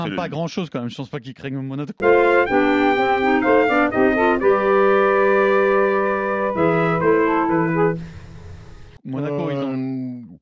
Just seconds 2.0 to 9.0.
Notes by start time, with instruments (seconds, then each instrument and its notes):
2.00 tuba A3, clarinet F4, saxophone C5, trumpet F5
2.46 tuba B3, clarinet D4, saxophone G4, trumpet G5
2.96 clarinet C4, tuba C4
3.22 clarinet D#4
3.41 tuba A3, saxophone C5, trumpet F5
3.67 tuba B3, clarinet D4, saxophone D5
3.90 tuba C4, clarinet D#4, saxophone G4, trumpet D#5
4.14 clarinet F4, saxophone A4
4.40 tuba G3, clarinet G4, saxophone B4, trumpet D5
6.54 tuba E3, clarinet G#4, trumpet E5
7.00 tuba A3, clarinet E4, trumpet C5
7.23 saxophone A4
7.49 tuba E3, trumpet B4
7.73 saxophone G#4